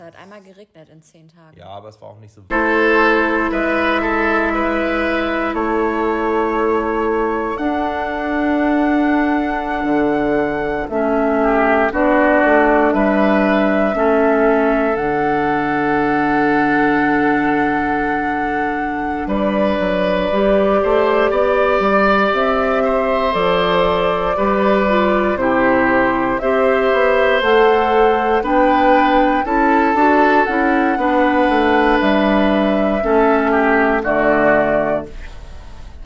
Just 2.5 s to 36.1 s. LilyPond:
<<
  \new Staff \with { instrumentName = "flute" } { \time 4/4 \tempo 4 = 59 c''4 e''2 cis''4~ | cis''4 fis''2.~ | fis''16 e''4 d''4 e''4.~ e''16~ | e''16 fis''2.~ fis''8.~ |
fis''8 d''2. e''8~ | e''8 d''2 c''4 e''8~ | e''8 fis''4 g''4 a''4 fis''8~ | fis''4 e''2 d''4 | }
  \new Staff \with { instrumentName = "oboe" } { \time 4/4 a'4 b'8 a'8 b'4 a'4~ | a'1~ | a'8. g'8 fis'4 b'4 a'8.~ | a'1~ |
a'8 b'4. c''8 d''4. | c''4. b'4 g'4 c''8~ | c''4. b'4 a'4. | b'2 a'8 g'8 fis'4 | }
  \new Staff \with { instrumentName = "clarinet" } { \time 4/4 e'1~ | e'4 d'2.~ | d'16 cis'4 d'2 cis'8.~ | cis'16 d'2.~ d'8.~ |
d'4. g'2~ g'8~ | g'8 a'4 g'8 f'8 e'4 g'8~ | g'8 a'4 d'4 e'8 fis'8 e'8 | d'2 cis'4 a4 | }
  \new Staff \with { instrumentName = "bassoon" } { \time 4/4 a4 gis2 a4~ | a4 d'2~ d'16 d8.~ | d16 a4 b8 a8 g4 a8.~ | a16 d2.~ d8.~ |
d8 g8 fis8 g8 a8 b8 g8 c'8~ | c'8 f4 g4 c4 c'8 | b8 a4 b4 cis'8 d'8 cis'8 | b8 a8 g4 a4 d4 | }
>>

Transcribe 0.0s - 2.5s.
hat einmal geregnet in zehn Tagen. ja, aber es war auch nicht so